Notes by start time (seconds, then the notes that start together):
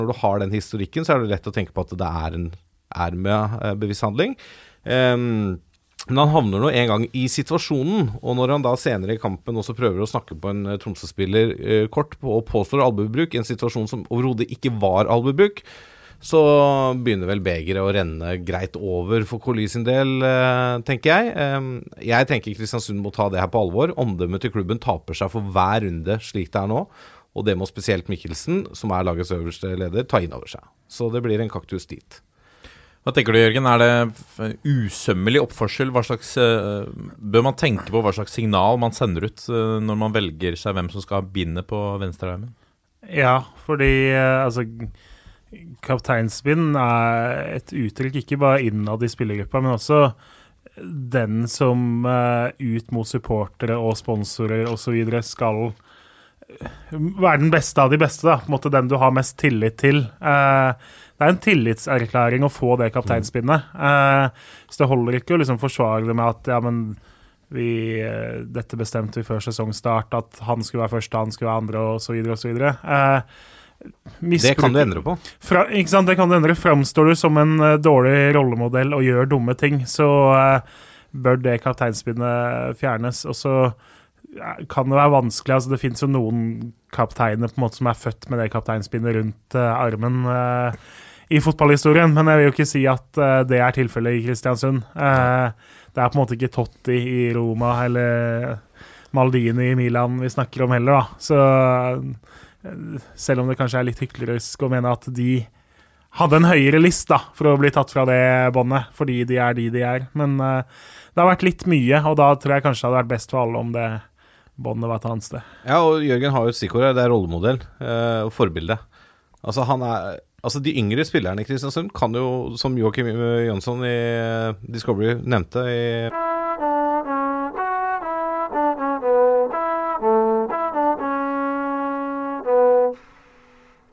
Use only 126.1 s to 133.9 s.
126.10 E4
126.59 D4
127.04 C#4
127.57 F#4
128.01 E4
128.53 D4
128.77 C#4
129.00 B3
129.51 E4
130.00 A3
130.50 E4
130.73 D4
130.99 C#4
132.43 B3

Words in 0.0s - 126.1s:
når du har den historikken, så er det lett å tenke på at det er, en, er med eh, handling. Ehm, men han havner nå en gang i situasjonen, og når han da senere i kampen også prøver å snakke på en eh, Tromsø-spiller eh, kort på, og påstår albuebruk, en situasjon som overhodet ikke var albuebruk, så begynner vel begeret å renne greit over for Coly sin del, eh, tenker jeg. Jeg tenker Kristiansund må ta det her på alvor. Omdømmet til klubben taper seg for hver runde slik det er nå, og det må spesielt Mikkelsen, som er lagets øverste leder, ta inn over seg. Så det blir en kaktus dit. Hva tenker du, Jørgen? Er det usømmelig oppførsel? Hva slags, eh, bør man tenke på hva slags signal man sender ut eh, når man velger seg hvem som skal ha bindet på venstrearmen? Ja, fordi altså Kapteinspinn er et uttrykk ikke bare innad i spillergruppa, men også den som eh, ut mot supportere og sponsorer osv. skal være den beste av de beste, da. På en måte den du har mest tillit til. Eh, det er en tillitserklæring å få det kapteinspinnet. Eh, så det holder ikke å liksom forsvare det med at ja, men vi, eh, dette bestemte vi før sesongstart, at han skulle være første, han skulle være andre, osv., osv. Eh, Det kan du endre på. Fra, ikke sant, det kan du endre. Framstår du som en uh, dårlig rollemodell og gjør dumme ting, så uh, bør det kapteinspinnet fjernes. Og så uh, kan det være vanskelig. altså Det fins jo noen kapteiner på en måte som er født med det kapteinspinnet rundt armen i fotballhistorien, men jeg vil jo ikke si at det er tilfellet i Kristiansund. Det er på en måte ikke Totti i Roma eller Maldini i Milan vi snakker om heller, da. Så selv om det kanskje er litt hyklerisk å mene at de hadde en høyere list da, for å bli tatt fra det båndet, fordi de er de de er. Men uh, det har vært litt mye, og da tror jeg kanskje det hadde vært best for alle om det båndet var et annet sted. Ja, og Jørgen har jo et stikkord her. Det er rollemodell uh, og forbilde. Altså, han er Altså, de yngre spillerne i Kristiansund kan jo, som Joakim Jønsson i eh, Discovery nevnte i,